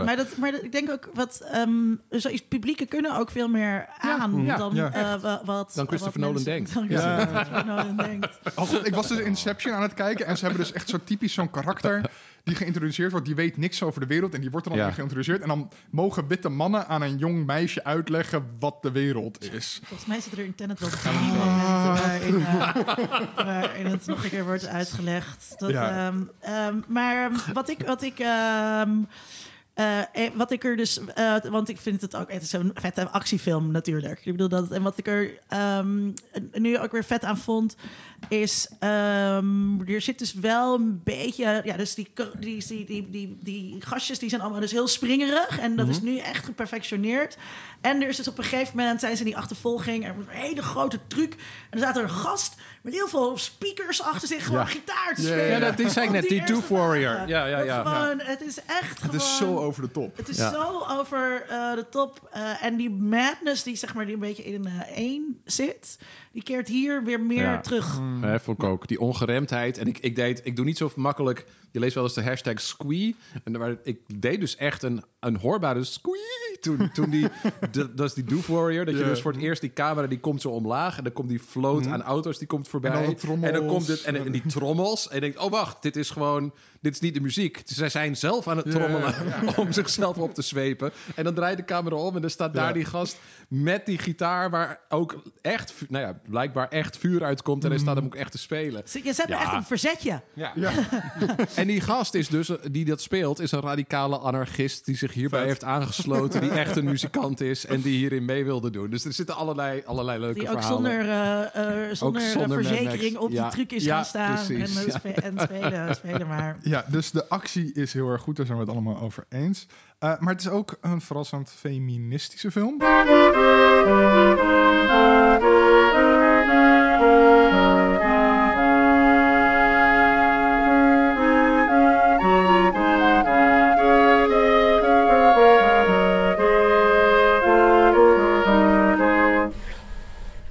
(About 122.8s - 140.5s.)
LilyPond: <<
  \new Staff \with { instrumentName = "flute" } { \time 4/4 \tempo 4 = 115 c''8 d''8 dis''4 d''4 c''4 | f''4 cis''4 dis''4 f''4~ | f''4 dis''2 f''4~ | f''1 |
gis''4 f''4 ais''4 gis''8 fis''8 | f''2 dis''4 f''4~ | f''4 dis''2. | f''4 cis''4 dis''4 c''4 | }
  \new Staff \with { instrumentName = "oboe" } { \time 4/4 g'8 b'8 c''4 b'4 c''4~ | c''4 ais'4. gis'4. | ais'2 gis'2~ | gis'1~ |
gis'2 cis''4 c''4 | gis'4 cis''4 dis''4 cis''4~ | cis''2 c''2~ | c''4 ais'2 gis'4 | }
  \new Staff \with { instrumentName = "clarinet" } { \time 4/4 dis'8 f'8 g'4. f'8 dis'4 | c'4 f'4 dis'4 cis'4~ | cis'2 c'4 cis'4~ | cis'1 |
dis'4 cis'4 fis'8 f'8 dis'4 | cis'4 gis'2. | ais'2 gis'2 | f'2 dis'2 | }
  \new Staff \with { instrumentName = "bassoon" } { \time 4/4 dis'8 d'8 c'4 g4 gis4 | a4 ais4 c'4 cis'4 | ais4 fis4 gis4 cis4~ | cis2. cis'4 |
c'4 cis'4 fis4 gis4 | cis4 cis'4 c'4 cis'8 c'8 | ais8 gis8 fis4 gis2 | a4 ais8 gis8 g4 gis4 | }
>>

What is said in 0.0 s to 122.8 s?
Maar, dat, maar dat- ik denk ook wat ehm zoiets publieken kunnen ook veel meer aan ja, dan ja. eh, wa- wat Dan Christopher wat Nolan denkt. Dan Christopher Nolan denkt. Als- ik was dus Inception aan het kijken en ze hebben dus echt zo typisch zo'n karakter die geïntroduceerd wordt. Die weet niks over de wereld en die wordt er dan Ja. in geïntroduceerd. En dan mogen witte mannen aan een jong meisje uitleggen wat de wereld is. Volgens mij zit er in Tenet wel drie momenten waarin, eh, waarin het nog een keer wordt uitgelegd. Dat, Ja. ehm, ehm, maar ehm, wat ik, wat ik, ehm, eh, wat ik er dus, eh, want ik vind het ook, het is een vette actiefilm natuurlijk. Ik bedoel dat, en wat ik er ehm, nu ook weer vet aan vond, is ehm, er zit dus wel een beetje, ja, dus die, die, die, die, die, die gastjes die zijn allemaal dus heel springerig en dat is nu echt geperfectioneerd. En er is dus op een gegeven moment zijn ze in die achtervolging, er was een hele grote truc en er staat er een gast met heel veel speakers achter zich gewoon Ja. gitaar te Ja, spelen. ja, dat- ik Op net, die Tooth Warrior. Ja, ja, ja. Gewoon, Het is echt Het is zo over de top. het is Ja. zo over eh, de top. eh, en die madness die zeg maar die een beetje in een één zit, die keert hier weer meer Ja. terug. Hè, vond ik ook. Die ongeremdheid. En ik, ik, deed, ik doe niet zo makkelijk. Je leest wel eens de hashtag squee. En waar, ik deed dus echt een, een hoorbare squee. Toen, toen die, de- dat is die Doof Warrior. Dat je Ja. dus voor het eerst die camera die komt zo omlaag. En dan komt die float aan auto's die komt voorbij. En trommels. En dan komt het, en, en die trommels. En je denkt, oh wacht, dit is gewoon, dit is niet de muziek. Zij zijn zelf aan het Ja. trommelen om zichzelf op te zwepen. En dan draait de camera om en dan staat daar Ja. die gast met die gitaar waar ook echt, nou ja, blijkbaar echt vuur uitkomt. En hij staat hem ook echt te spelen. Dus Je zet me Ja. echt een verzetje. Ja. En die gast is dus, die dat speelt, is een radicale anarchist die zich hierbij Vet. heeft aangesloten. Die die echt een muzikant is en die hierin mee wilde doen. Dus er zitten allerlei, allerlei leuke Die ook verhalen. zonder, eh, eh, zonder, eh, zonder Mad verzekering Max. op Ja. die trucjes Ja, gaan staan. precies. En, eh, en spelen, spelen maar. Ja, dus de actie is heel erg goed, daar zijn we het allemaal over eens. Eh, maar het is ook een verrassend feministische film.